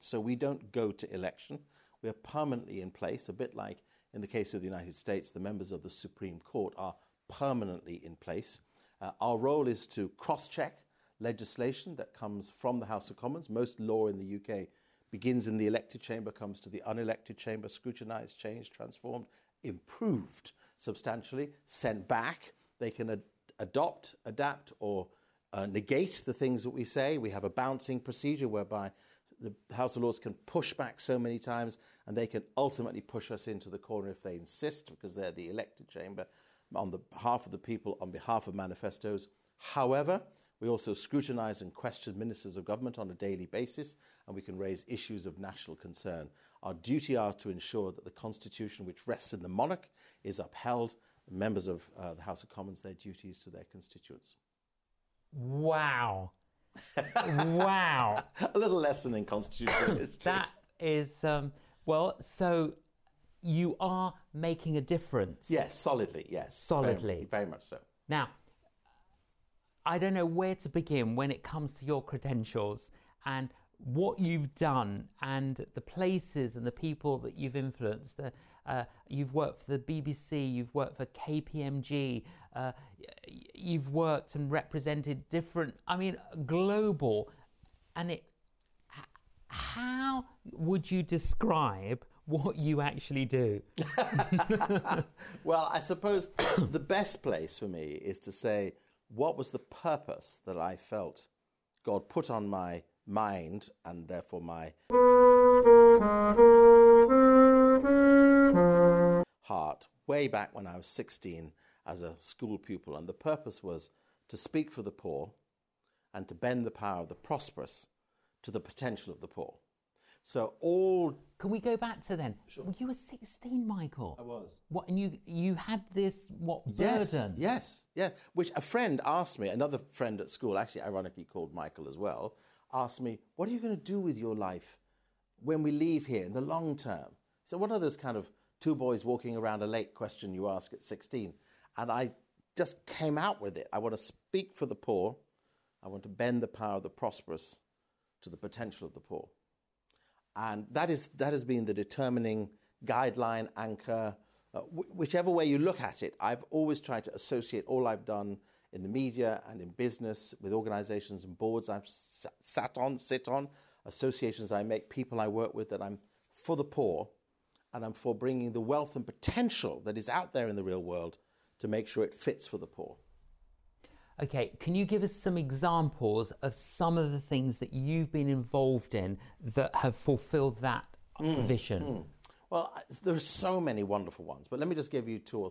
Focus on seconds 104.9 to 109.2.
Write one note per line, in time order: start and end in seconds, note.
104.90 105.62 B3
105.63 105.98 A#3
105.98 106.34 G#3
106.35 107.07 A#3
107.07 107.79 C4
107.82 108.52 C#4
108.52 109.23 F3